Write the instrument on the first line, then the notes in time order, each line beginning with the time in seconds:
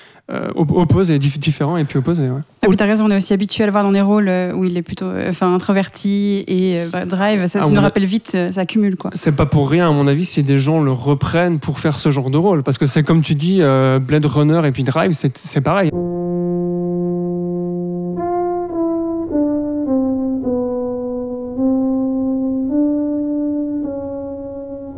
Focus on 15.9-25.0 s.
tuba
15.91 F3
18.16 F4
18.71 E4
19.31 D4
19.86 C4
20.43 B3
21.56 C4
22.69 D4
23.82 C#4